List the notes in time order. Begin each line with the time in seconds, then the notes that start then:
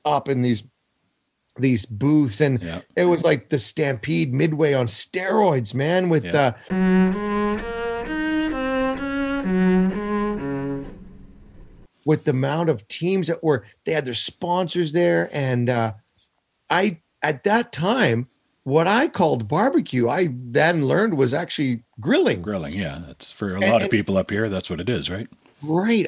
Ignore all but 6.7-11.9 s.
6.70 F#3
7.12 G#3
7.59 A#3
8.06 D#4
8.51 C4
8.98 C#4
9.44 F#3
9.94 G#3
10.37 C#3